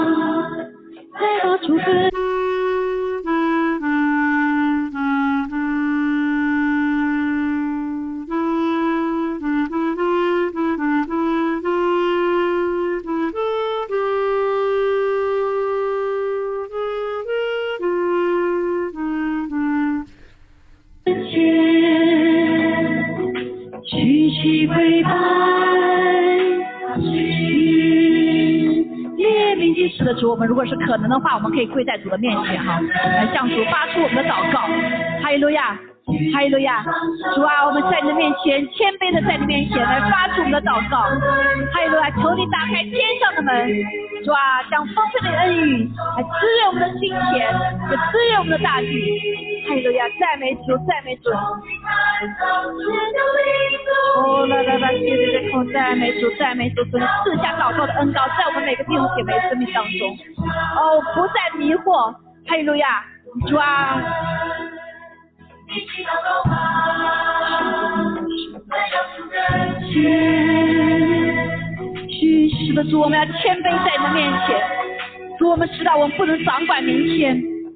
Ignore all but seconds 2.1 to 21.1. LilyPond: \new Staff \with { instrumentName = "clarinet" } { \time 4/4 \tempo 4 = 107 fis'2 e'4 d'4~ | d'4 cis'4 d'2~ | d'2. e'4~ | e'4 d'8 e'8 f'4 e'8 d'8 |
e'4 f'2~ f'8 e'8 | a'4 g'2.~ | g'2 gis'4 ais'4 | f'2 dis'4 d'4 | }